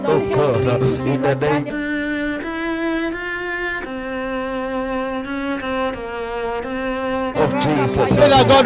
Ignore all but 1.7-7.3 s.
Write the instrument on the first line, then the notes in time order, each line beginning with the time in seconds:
cello
1.70 D4
2.43 E4
3.12 F4
3.84 C4
5.24 C#4
5.60 C4
5.94 A#3
6.63 C4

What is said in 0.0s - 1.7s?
oh God. In the name